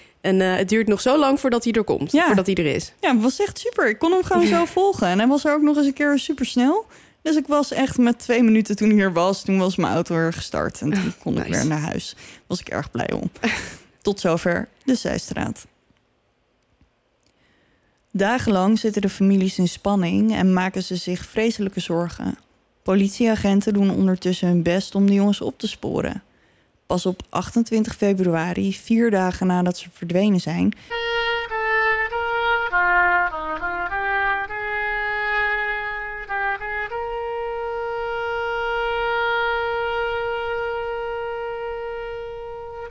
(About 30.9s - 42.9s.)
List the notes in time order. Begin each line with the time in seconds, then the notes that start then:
30.90 A#4
31.50 A4
32.10 A#4
32.70 F4
33.30 D#4
33.59 F4
33.89 G4
34.48 G#4
36.28 G4
36.59 G#4
36.90 A#4